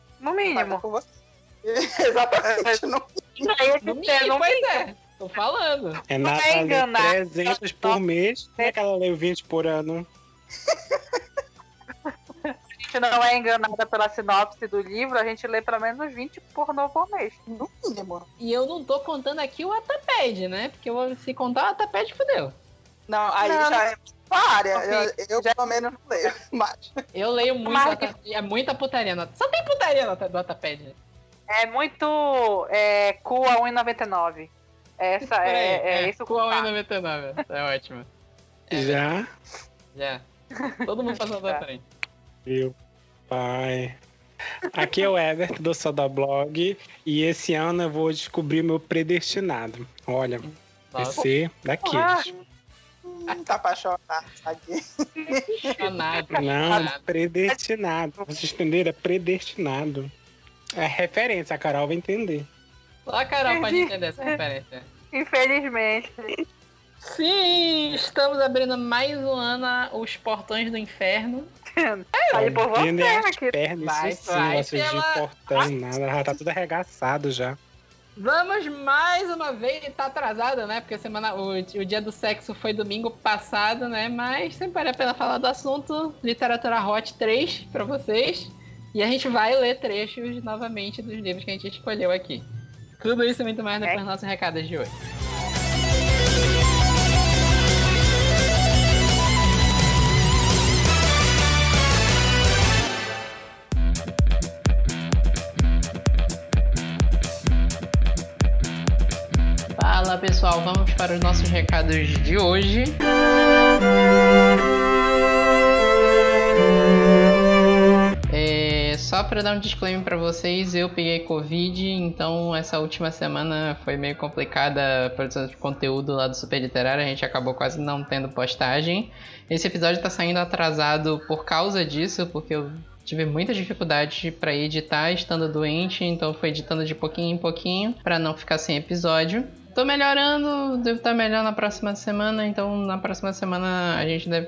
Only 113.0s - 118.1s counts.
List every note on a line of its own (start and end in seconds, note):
113.00 113.78 B3
113.00 113.79 D4
113.00 113.80 D5
113.00 113.79 G5
113.78 114.57 G3
113.78 115.78 G4
113.78 114.58 B4
113.78 114.57 F5
114.57 115.77 C4
114.57 118.14 C5
114.57 116.54 E5
115.77 116.56 A3
115.77 117.36 A4
116.56 117.33 F#3
116.56 118.13 D5
117.33 118.12 G3
117.33 118.14 G4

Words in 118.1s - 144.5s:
É, só para dar um disclaimer para vocês, eu peguei Covid, então essa última semana foi meio complicada a produção de conteúdo lá do Super Literário, a gente acabou quase não tendo postagem. Esse episódio está saindo atrasado por causa disso, porque eu tive muita dificuldade para editar estando doente, então foi editando de pouquinho em pouquinho para não ficar sem episódio. Tô melhorando, devo estar melhor na próxima semana, então na próxima semana a gente deve